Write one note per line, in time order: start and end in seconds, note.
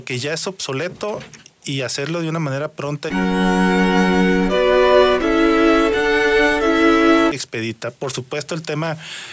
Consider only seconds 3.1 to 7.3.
3.10 4.51 F#3
3.10 4.51 C#4
3.10 4.49 A#4
3.10 4.49 F#5
4.49 5.21 B3
4.49 5.19 F#4
4.49 5.20 B4
4.49 5.19 D5
5.19 5.91 C#4
5.19 5.90 E4
5.19 7.32 A4
5.19 5.91 E5
5.92 6.60 D4
5.92 6.62 D4
5.92 6.60 F#5
6.60 7.31 C#4
6.60 7.32 E4
6.60 7.31 E5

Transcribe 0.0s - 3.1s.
que ya es obsoleto y hacerlo de una manera pronta